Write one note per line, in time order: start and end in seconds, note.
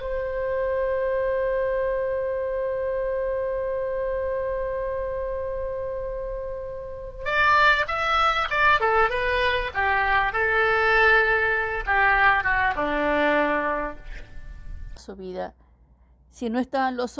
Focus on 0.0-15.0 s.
0.00 7.25 C5
7.25 7.85 D5
7.87 8.48 E5
8.50 8.80 D5
8.80 9.10 A4
9.10 9.70 B4
9.74 10.32 G4
10.32 11.83 A4
11.86 12.43 G4
12.43 12.74 F#4
12.75 13.96 D4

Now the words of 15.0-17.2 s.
su vida. Si no estaban los